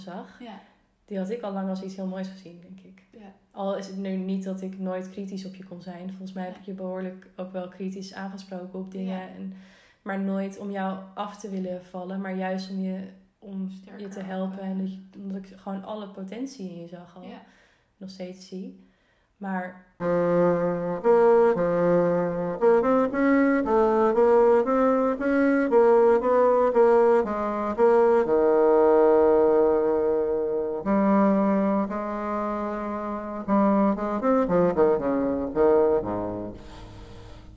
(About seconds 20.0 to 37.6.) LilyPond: \new Staff \with { instrumentName = "bassoon" } { \time 4/4 \tempo 4 = 116 f2 ais4 f4~ | f4 ais8 c'8 cis'4 a4 | ais4 c'4 cis'4 ais4 | b4 ais4 gis4 ais4 |
dis1~ | dis4 g2 gis4~ | gis2 g4 gis8 c'8 | f8 dis8 cis4 dis4 gis,4 | }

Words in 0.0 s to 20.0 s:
zag, Ja, die had ik al lang als iets heel moois gezien, denk ik. ja, Al is het nu niet dat ik nooit kritisch op je kon zijn. Volgens mij heb ik je behoorlijk ook wel kritisch aangesproken op dingen. En, maar nooit om jou af te willen vallen, maar juist om je, om Sterker je te helpen. eh. En dat je, omdat ik gewoon alle potentie in je zag al. Nog steeds zie. Maar